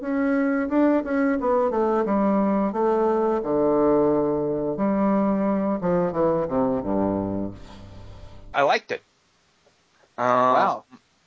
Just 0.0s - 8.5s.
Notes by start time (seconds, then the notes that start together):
0.00 C#4
0.68 D4
1.04 C#4
1.40 B3
1.70 A3
2.05 G3
2.72 A3
3.42 D3
4.77 G3
5.80 F3
6.12 E3
6.47 C3
6.82 G2